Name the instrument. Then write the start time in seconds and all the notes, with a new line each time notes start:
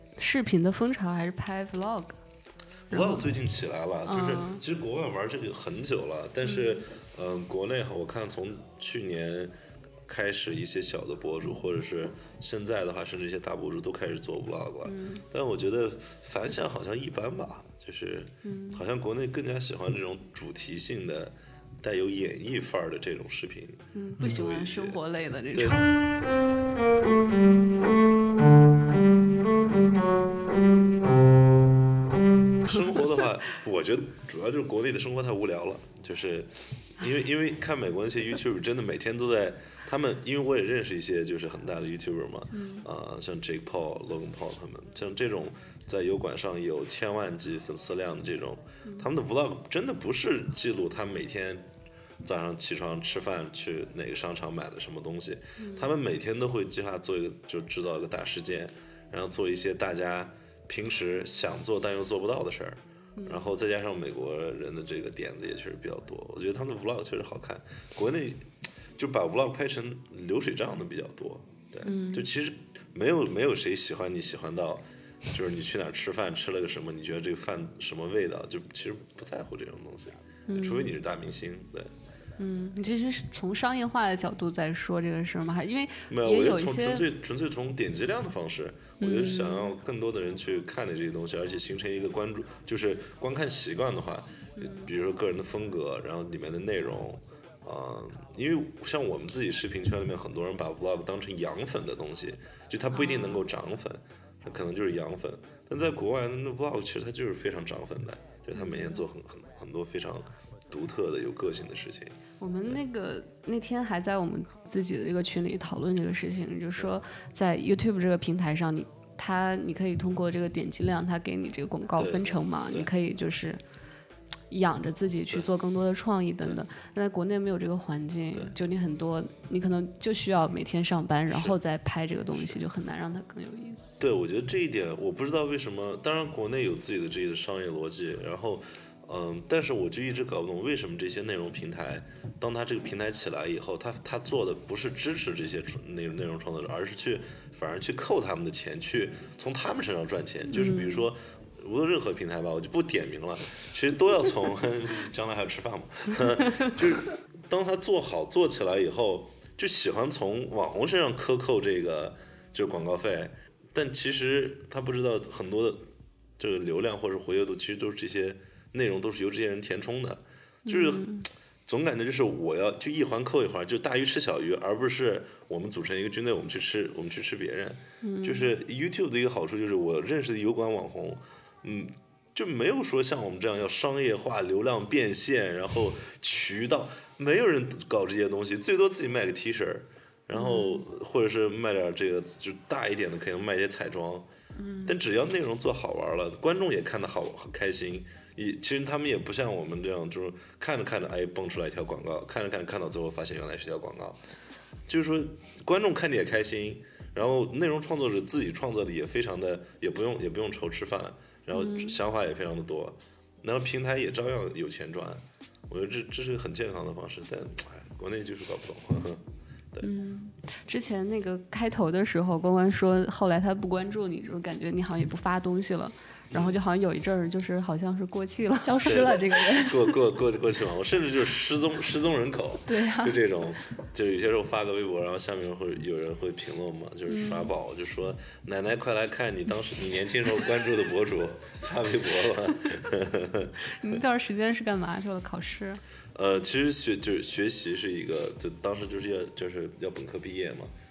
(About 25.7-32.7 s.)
double bass
25.70 D4
26.23 C4
26.76 A#3
27.05 A3
27.30 G3
27.86 A3
28.39 D3
28.92 G3
29.44 A3
29.71 G3
29.95 F#3
30.52 G3
31.05 C3
32.13 G3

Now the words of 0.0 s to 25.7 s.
视频的风潮还是拍 vlog，vlog 最近起来了，就是其实国外玩这个很久了，但是 嗯、呃国内我看从去年开始，一些小的博主或者是 现在的话，甚至一些大博主都开始做 vlog 了。但我觉得反响好像一般吧，就是好像国内更加喜欢这种主题性的。带有演绎范儿的这种视频，嗯，不喜欢生活类的这种对。